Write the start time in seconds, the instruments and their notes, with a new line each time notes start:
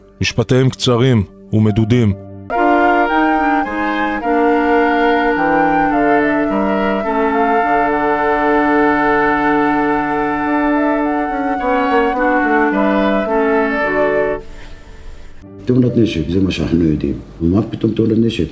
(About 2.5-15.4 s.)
2.50 clarinet F4, oboe A#4, flute F5
2.57 bassoon D4
3.08 clarinet D#4, bassoon D#4, flute G5
3.37 clarinet D4
3.63 bassoon G#3, clarinet D#4, oboe C5, flute G#5
4.20 bassoon A#3, clarinet D4, oboe A#4, flute F5
5.35 bassoon E3, flute G5
5.89 bassoon D3, oboe A4, flute F5
6.21 flute E5
6.49 bassoon G3, oboe A#4
7.02 bassoon A3, clarinet C#4, oboe A4
7.32 flute F5
7.62 bassoon D3, clarinet D4
7.90 flute F#5
10.44 bassoon D4
10.74 flute E5
11.02 flute F#5
11.29 bassoon C#4
11.59 bassoon B3, clarinet C#4, oboe C#5
11.90 bassoon A#3
12.12 bassoon B3, clarinet D4, oboe F#4
12.43 bassoon A3
12.71 bassoon G3, oboe B4, flute E5
13.24 bassoon A3, clarinet C#4, oboe A4
13.69 flute D5
13.83 bassoon D3, clarinet F#4